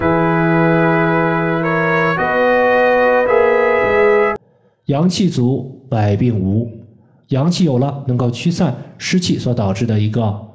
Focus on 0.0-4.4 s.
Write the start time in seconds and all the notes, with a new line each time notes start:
0.00 E3 E4 G#4 B4
1.61 A#4 C#5
2.16 B3 F#4 B4 D#5
3.27 A#3 G#4 E5
3.83 G#3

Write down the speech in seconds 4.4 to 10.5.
阳气足，百病无。阳气有了，能够驱散湿气所导致的一个